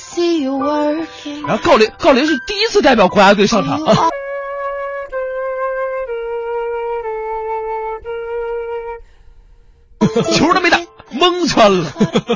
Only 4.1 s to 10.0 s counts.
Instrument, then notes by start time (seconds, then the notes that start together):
flute
4.10 C#5
5.11 C5
6.06 A#4
7.02 A4
8.04 A#4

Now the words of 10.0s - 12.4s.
球都没打，蒙圈了，